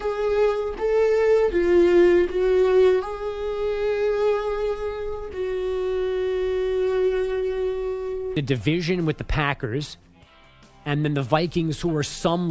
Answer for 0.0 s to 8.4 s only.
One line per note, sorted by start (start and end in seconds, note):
0.00 0.74 G#4
0.78 1.51 A4
1.51 2.27 F4
2.29 3.02 F#4
3.02 5.30 G#4
5.32 8.36 F#4